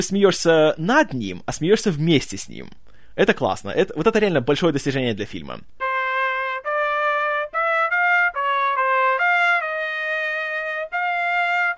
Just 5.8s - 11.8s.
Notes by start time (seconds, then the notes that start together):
5.80 C5
6.64 D5
7.53 E5
7.90 F5
8.34 C#5
8.76 C5
9.18 F5
9.61 D#5
10.92 F5